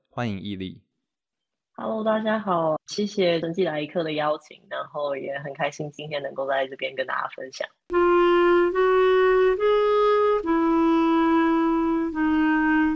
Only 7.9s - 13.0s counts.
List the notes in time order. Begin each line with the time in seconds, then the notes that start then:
7.90 F4
8.71 F#4
9.56 G#4
10.43 E4
12.11 D#4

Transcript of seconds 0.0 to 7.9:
欢迎毅力。Hello，大家好，谢谢生技来一课的邀请，然后也很开心今天能够在这边跟大家分享。